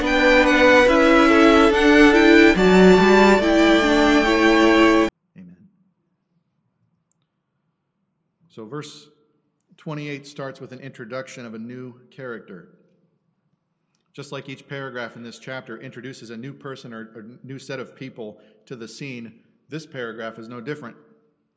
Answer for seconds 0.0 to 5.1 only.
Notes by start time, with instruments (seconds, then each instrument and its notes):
0.00 cello B3, viola D4, violin B4 G5
0.46 violin F#5
0.87 cello C#4, viola E4, violin E5
1.28 violin A4
1.70 cello D4, viola D4, violin F#5
2.12 viola E4, violin G5
2.55 cello F#3, viola F#4, violin D5 A5
2.99 cello G3
3.38 cello A3, viola E4, violin G5
3.82 viola D4
4.24 viola E4, violin C#5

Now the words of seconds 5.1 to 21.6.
Amen. So, verse 28 starts with an introduction of a new character. Just like each paragraph in this chapter introduces a new person or a new set of people to the scene, this paragraph is no different.